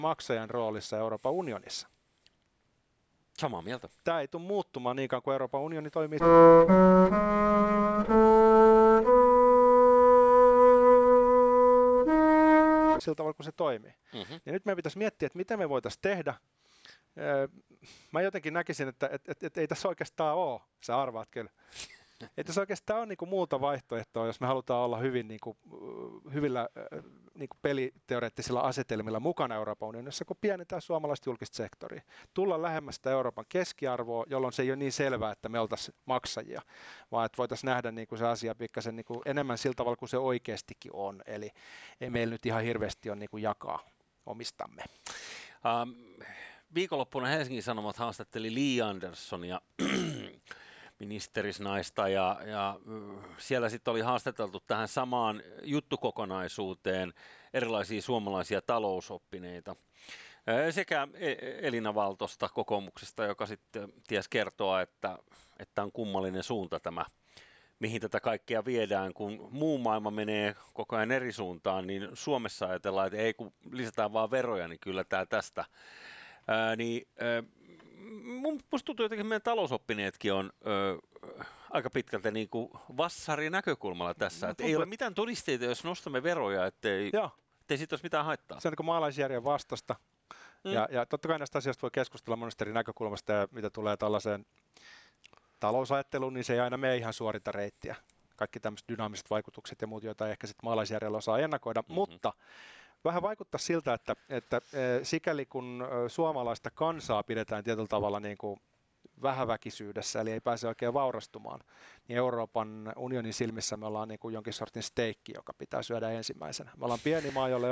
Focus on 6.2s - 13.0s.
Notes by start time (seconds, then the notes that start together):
6.20 E3
6.67 F#3
7.09 G#3
8.08 A3
9.03 B3
12.05 D#4